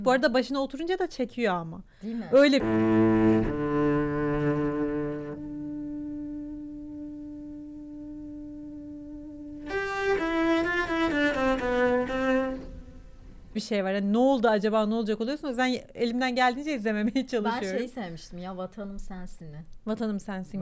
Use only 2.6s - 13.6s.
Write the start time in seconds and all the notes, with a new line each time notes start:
2.60 A2
3.46 D3
5.33 D4
9.69 G4
10.18 E4
10.64 F4
10.88 E4
11.11 D4
11.34 C4
11.59 B3
12.08 C4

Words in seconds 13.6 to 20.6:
bir şey var. Yani ne oldu acaba ne olacak oluyorsun. O yüzden elimden geldiğince izlememeye çalışıyorum. Ben şeyi sevmiştim ya Vatanım Sensin'i. Vatanım Sensin